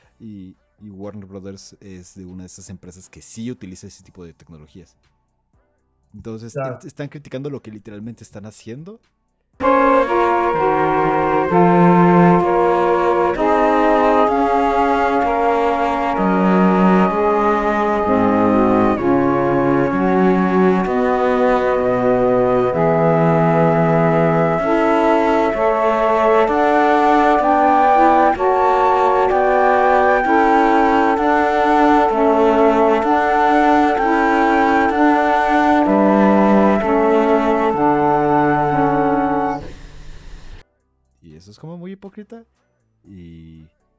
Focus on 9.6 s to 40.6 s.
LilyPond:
<<
  \new Staff \with { instrumentName = "flute" } { \time 4/4 \tempo 4 = 64 cis''4 c''2 cis''4 | dis''4 f''2 dis''4~ | dis''2 cis''2 | dis''2 e''2~ |
e''2 fis''4 g''4 | a''4 g''2 fis''4 | e''4 fis''4 g''4 fis''4 | e''2 fis''2 | }
  \new Staff \with { instrumentName = "saxophone" } { \time 4/4 c''8 ais'4. a'4 ais'4 | gis'2 ais'2 | gis'4. fis'8 f'4 fis'4~ | fis'2 gis'2 |
a'4 cis''4 d''2 | cis''4 d''4 a'2~ | a'1 | b'4 a'2. | }
  \new Staff \with { instrumentName = "saxophone" } { \time 4/4 cis'8 f'8 fis'4 f'2 | dis'4 cis'2.~ | cis'4 c'4 cis'2 | b1 |
e'4 a'2 d'8 e'8 | fis'2 e'4 d'4 | cis'4 d'4 e'4 d'4~ | d'4 cis'4 d'4 cis'4 | }
  \new Staff \with { instrumentName = "cello" } { \time 4/4 ais4 dis4 f4 ais4 | c'4 cis'4 ais4 fis4 | gis4 gis,4 cis4 fis4 | b4 b,4 e2 |
cis'4 a4 d'4 b4 | ais4 b4 cis'4 d'4 | a4 d'4 cis'4 d'4 | g4 a4 d2 | }
>>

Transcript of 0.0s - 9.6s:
Y, y Warner Brothers es de una de esas empresas que sí utiliza ese tipo de tecnologías. Entonces Claro. están criticando lo que literalmente están haciendo.